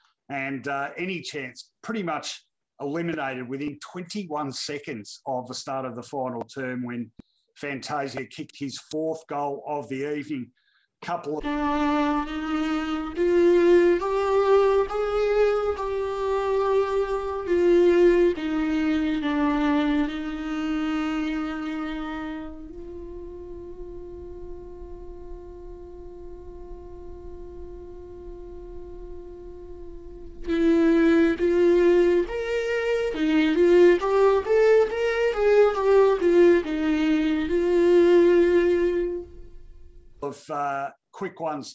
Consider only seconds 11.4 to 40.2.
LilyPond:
\new Staff \with { instrumentName = "viola" } { \time 4/4 \tempo 4 = 69 d'4 dis'4 f'4 g'4 | gis'4 g'2 f'4 | dis'4 d'4 dis'2~ | dis'4 f'2.~ |
f'1~ | f'2 e'4 f'4 | ais'4 dis'8 f'8 g'8 a'8 ais'8 gis'8 | g'8 f'8 dis'4 f'2 | }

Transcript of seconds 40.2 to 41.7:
of uh, quick ones